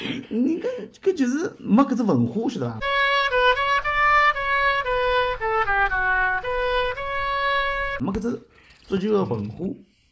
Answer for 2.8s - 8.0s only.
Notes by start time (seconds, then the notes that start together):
2.80 C#5
3.31 B4
3.55 C#5
3.84 D5
4.34 C#5
4.84 B4
5.40 A4
5.65 G4
5.89 F#4
6.43 B4
6.95 C#5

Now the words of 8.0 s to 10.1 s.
没搿只足球个文化，